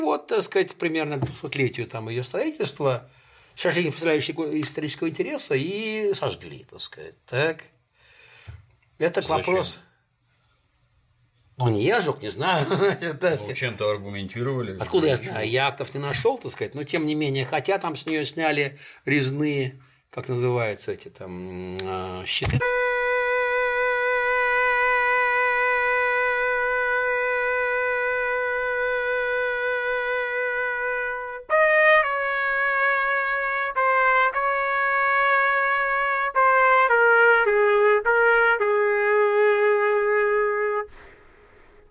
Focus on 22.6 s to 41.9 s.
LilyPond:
\new Staff \with { instrumentName = "trumpet" } { \time 4/4 \tempo 4 = 105 b'1~ | b'1~ | b'1~ | b'2.~ b'8 dis''8~ |
dis''8 cis''2. c''8~ | c''8 cis''2.~ cis''8 | c''4 ais'4 gis'4 ais'4 | gis'1 | }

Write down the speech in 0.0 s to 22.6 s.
вот, так сказать, примерно 200-летию там ее строительства сожгли не представляющие исторического интереса и сожгли, так сказать, так. Это Зачем? вопросу. Ну, не я жег, не знаю. Ну, чем-то аргументировали. Откуда я знаю? Я актов не нашел, так сказать, но тем не менее, хотя там с нее сняли резные, как называются эти там э, щиты,